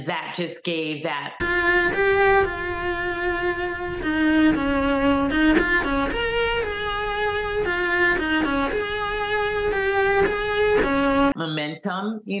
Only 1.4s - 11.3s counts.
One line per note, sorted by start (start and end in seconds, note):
1.40 1.92 F4
1.93 2.45 G4
2.45 4.01 F4
4.02 4.54 D#4
4.54 5.30 C#4
5.30 5.56 D#4
5.59 5.84 F4
5.84 6.10 C#4
6.11 6.62 A#4
6.62 7.65 G#4
7.65 8.17 F4
8.18 8.44 D#4
8.44 8.70 C#4
8.71 9.72 G#4
9.72 10.24 G4
10.26 10.78 G#4
10.83 11.32 C#4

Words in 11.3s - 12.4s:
momentum, you